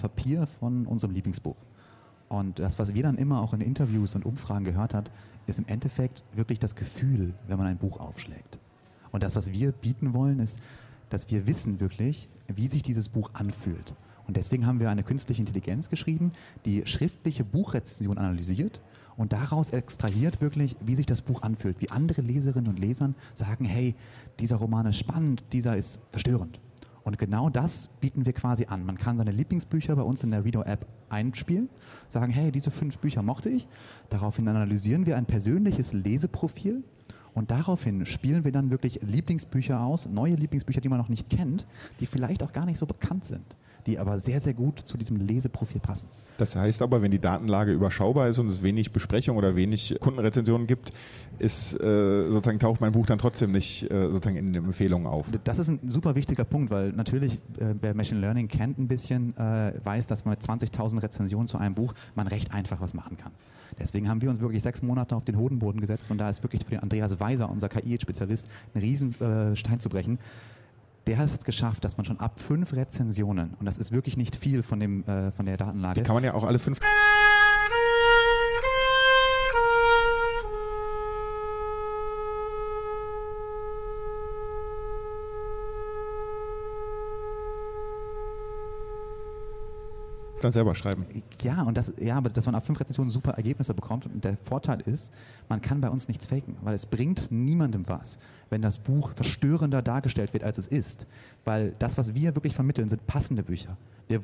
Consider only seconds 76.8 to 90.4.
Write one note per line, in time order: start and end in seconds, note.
76.82 77.70 G#4
77.70 78.61 A#4
78.63 79.53 C5
79.53 80.42 A#4
80.42 90.41 G#4